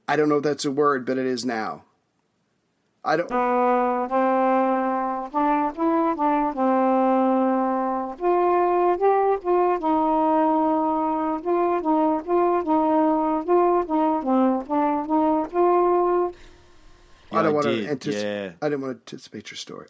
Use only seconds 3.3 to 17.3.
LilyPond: \new Staff \with { instrumentName = "saxophone" } { \time 4/4 \tempo 4 = 148 b2 c'2~ | c'4 d'4 e'4 d'4 | c'1 | f'2 g'4 f'4 |
dis'1 | f'4 dis'4 f'4 dis'4~ | dis'4 f'4 dis'4 c'4 | d'4 dis'4 f'2 | }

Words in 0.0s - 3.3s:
I don't know if that's a word, but it is now. I don't.